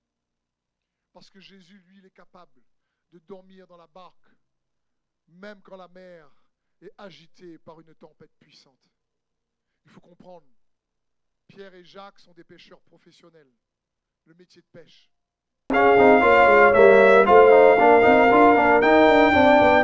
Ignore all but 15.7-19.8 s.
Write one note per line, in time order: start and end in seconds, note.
15.70 15.97 C#4
15.70 15.98 C#4
15.70 16.19 G#4
15.70 16.73 F5
15.98 16.22 C4
15.98 16.21 D#4
16.19 16.45 A#3
16.19 16.72 F4
16.19 17.22 C#5
16.45 16.71 G#3
16.73 17.28 G3
16.73 17.26 A#3
16.73 17.25 E5
17.26 17.79 A3
17.26 17.51 F4
17.26 17.77 C5
17.26 18.81 F5
17.51 17.77 D#4
17.77 18.04 A#3
17.77 18.01 D4
17.77 19.32 A#4
18.01 18.31 C4
18.01 18.27 D#4
18.31 18.56 D4
18.31 18.56 F4
18.56 18.82 A#3
18.56 18.82 D4
18.81 19.07 D#4
18.81 19.33 D#4
18.81 19.83 G5
19.08 19.34 D4
19.32 19.60 C4
19.32 19.83 D4
19.32 19.83 D5
19.60 19.83 B3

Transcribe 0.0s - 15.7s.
Parce que Jésus, lui, il est capable de dormir dans la barque, même quand la mer est agitée par une tempête puissante. Il faut comprendre, Pierre et Jacques sont des pêcheurs professionnels, le métier de pêche.